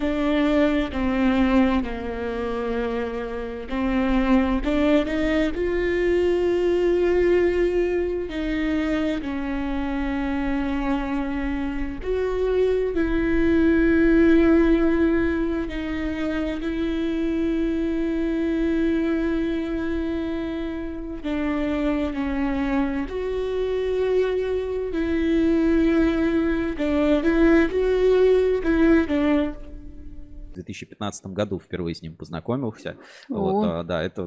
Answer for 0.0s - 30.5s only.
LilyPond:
\new Staff \with { instrumentName = "viola" } { \time 4/4 \tempo 4 = 65 d'4 c'4 ais2 | c'4 d'8 dis'8 f'2~ | f'4 dis'4 cis'2~ | cis'4 fis'4 e'2~ |
e'4 dis'4 e'2~ | e'2. d'4 | cis'4 fis'2 e'4~ | e'4 d'8 e'8 fis'4 e'8 d'8 | }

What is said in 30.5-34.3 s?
2015 году впервые с ним познакомился. Вот, а, да, это,